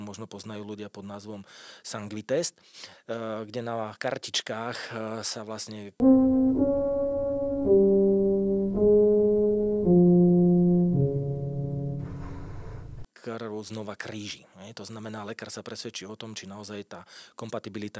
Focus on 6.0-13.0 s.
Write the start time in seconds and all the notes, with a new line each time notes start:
6.00 C4
6.57 C#4
7.65 G3
8.75 G#3
9.84 F3
10.93 C#3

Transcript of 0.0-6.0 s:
možno poznajú ľudia pod názvom Sangvitest, e, kde na kartičkách e, sa vlastne